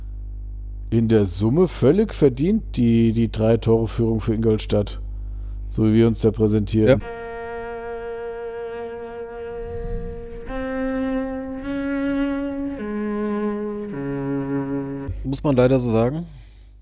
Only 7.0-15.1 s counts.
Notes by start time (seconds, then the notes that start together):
7.01 A#3
10.48 C4
11.63 C#4
12.77 G#3
13.92 C#3